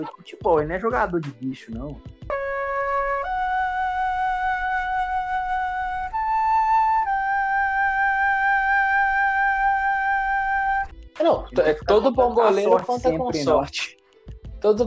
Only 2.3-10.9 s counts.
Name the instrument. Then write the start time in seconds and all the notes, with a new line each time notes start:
flute
2.30 C#5
3.23 F#5
6.11 A5
7.05 G5